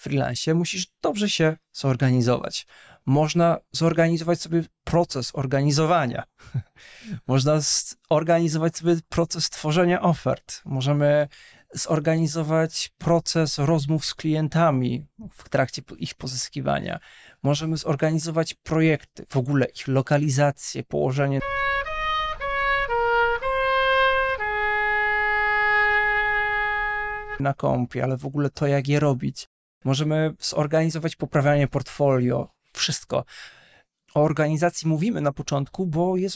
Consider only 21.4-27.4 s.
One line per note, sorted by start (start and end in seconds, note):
21.40 21.85 C#5
21.85 22.35 D#5
22.40 22.88 C#5
22.88 23.38 A#4
23.41 24.38 C5
24.38 27.38 G#4